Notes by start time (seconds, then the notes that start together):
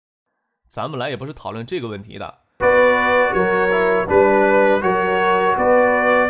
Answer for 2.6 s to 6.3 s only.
2.60 B3 F#4 B4 D5
3.33 F#3 A#4 C#5
3.70 E4
4.07 G3 D4 B4
4.81 F#3 F#4 A#4 C#5
5.57 B3 B4 D5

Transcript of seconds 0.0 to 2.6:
：“咱们来也不是讨论这个问题的。